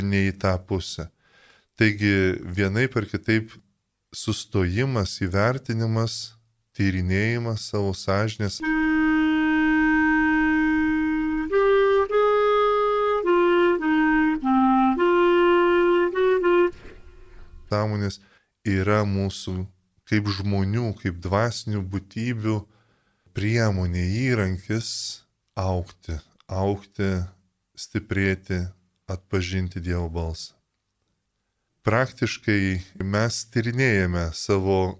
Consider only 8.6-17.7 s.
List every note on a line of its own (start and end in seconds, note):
8.60 11.48 D#4
11.49 12.07 G4
12.09 13.23 G#4
13.23 13.78 F4
13.78 14.36 D#4
14.42 14.96 C4
14.96 16.11 F4
16.12 16.40 F#4
16.40 16.69 F4